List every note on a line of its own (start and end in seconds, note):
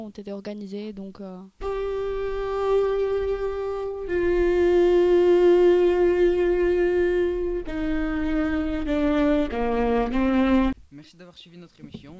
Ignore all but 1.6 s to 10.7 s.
1.61 4.07 G4
4.07 7.63 F4
7.66 8.86 D#4
8.86 9.48 D4
9.51 10.12 A#3
10.12 10.73 C4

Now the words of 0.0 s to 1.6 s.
ont été organisés. Donc, euh,